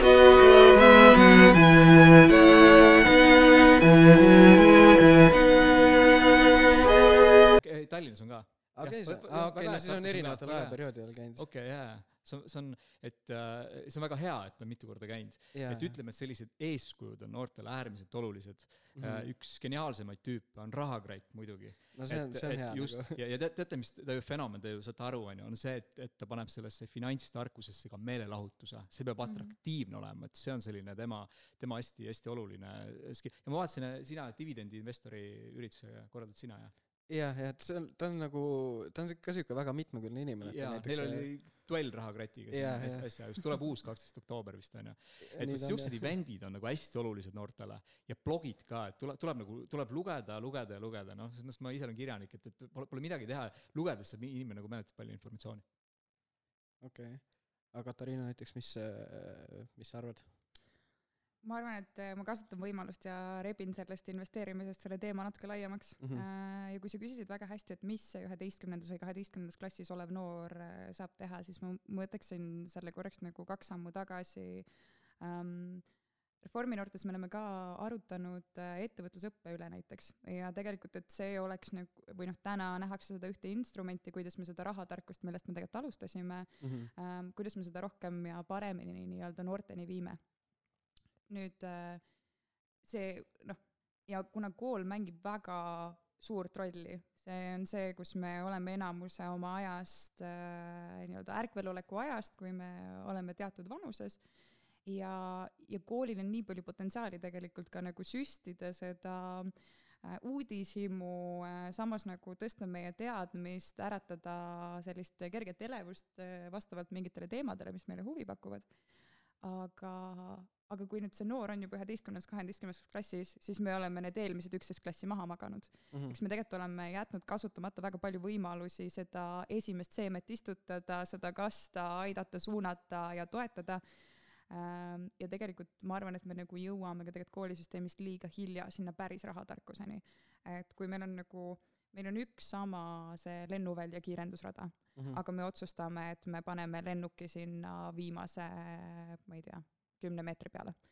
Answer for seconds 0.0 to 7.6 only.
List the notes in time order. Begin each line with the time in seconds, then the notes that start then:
0.00 B3 F#4 B4 D#5
0.40 A3
0.74 G#3 B3 E5
1.15 F#3 F#5
1.54 E3 E4 G#5
2.29 A3 C#5 F#5
3.04 B3 D#4 B4
3.80 E3 E4 G#5
4.19 F#3
4.57 G#3
5.00 E3
5.31 B3 D#4 F#5
6.84 G#4 D#5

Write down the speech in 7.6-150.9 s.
okei okay,, Tallinnas on ka? Okei, okei, no siis on erinevatel ajaperioodidel käinud. okei okay,, jaa see on, see on, et äh, see on väga hea, et ta on mitu korda käinud yeah.. et ütleme, et sellised eeskujud on noortele äärmiselt olulised mm. -hmm. üks geniaalsemaid tüüpe on Rahakreit muidugi. no see on, see on hea. just nagu. ja, ja teate, mis ta ju fenomen, te ju saate aru, on ju, on see, et, et ta paneb sellesse finantstarkusesse ka meelelahutuse. see peab mhm. atraktiivne mm -hmm. olema, et see on selline tema, tema hästi-hästi oluline skill. ja ma vaatasin, sina dividendiinvestori ürituse korraldad sina, jah? Jah, ja et see on, ta on nagu, ta on ka sihuke väga mitmekülgne inimene. jaa, neil oli duell Rahakratiga siin äsja just, tuleb uus kaksteist oktoober vist onju. et vist siuksed event'id on nagu hästi olulised noortele ja blogid ka, et tuleb, tuleb nagu, tuleb lugeda, lugeda ja lugeda, noh, selles mõttes ma ise olen kirjanik, et, et pole, pole midagi teha, lugedes saab inimene nagu meeletult palju informatsiooni. okei okay., aga Katariina näiteks, mis, mis sa arvad? Ma arvan, et äh, ma kasutan võimalust ja rebin sellest investeerimisest selle teema natuke laiemaks mm. -hmm. ja kui sa küsisid väga hästi, et mis see üheteistkümnendas või kaheteistkümnendas klassis olev noor äh, saab teha, siis ma mõtleksin selle korraks nagu kaks sammu tagasi ähm, Reforminoortes me oleme ka arutanud ettevõtlusõppe üle näiteks ja tegelikult, et see oleks nagu, või noh, täna nähakse seda ühte instrumenti, kuidas me seda rahatarkust, millest me tegelikult alustasime mm, -hmm. ähm, kuidas me seda rohkem ja paremini nii-öelda noorteni viime nüüd äh, see noh, ja kuna kool mängib väga suurt rolli, see on see, kus me oleme enamuse oma ajast äh,, nii-öelda ärkveloleku ajast, kui me oleme teatud vanuses, ja, ja koolil on nii palju potentsiaali tegelikult ka nagu süstida seda äh, uudishimu, samas nagu tõsta meie teadmist, äratada sellist kerget elevust vastavalt mingitele teemadele, mis meile huvi pakuvad. aga, aga kui nüüd see noor on juba üheteistkümnendas, kaheteistkümnendas klassis, siis me oleme need eelmised üksteist klassi maha maganud mm. -hmm. eks me tegelikult oleme jätnud kasutamata väga palju võimalusi seda esimest seemet istutada, seda kasta, aidata, suunata ja toetada Ehm, ja tegelikult ma arvan, et me nagu jõuame ka tegelikult koolisüsteemist liiga hilja sinna päris rahatarkuseni. et kui meil on nagu, meil on üks sama see lennuvälja kiirendusrada mm, -hmm. aga me otsustame, et me paneme lennuki sinna viimase, ma ei tea, kümne meetri peale